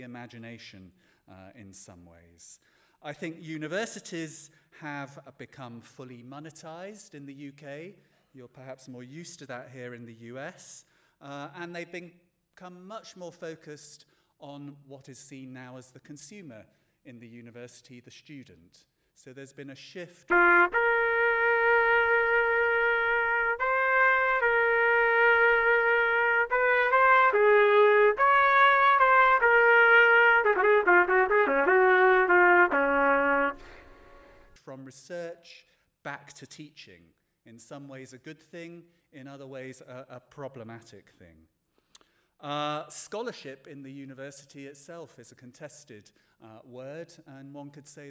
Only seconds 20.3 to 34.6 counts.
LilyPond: \new Staff \with { instrumentName = "trumpet" } { \time 4/4 \tempo 4 = 145 f'4 ais'2.~ | ais'1 | c''2 ais'2~ | ais'2. b'4 |
c''4 gis'2 cis''4~ | cis''4 c''4 ais'2~ | ais'8 gis'16 fis'16 gis'8 f'8 fis'8 gis'8 cis'8 fis'8~ | fis'4 f'4 cis'2 | }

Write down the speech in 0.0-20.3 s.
imagination uh, in some ways. I think universities have become fully monetized in the UK. You're perhaps more used to that here in the US. Uh, and they've become much more focused on what is seen now as the consumer in the university, the student. So there's been a shift